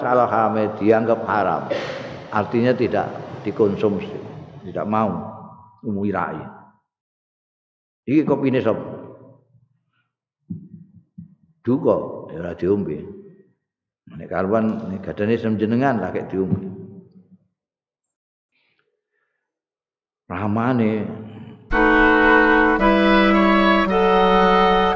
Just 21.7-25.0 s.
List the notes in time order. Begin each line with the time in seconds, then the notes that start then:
21.71 A3 D#4 F#4 B4
22.77 G3 E4 B4 E5
23.33 C#5
23.85 F#3 A4 D#5 F#5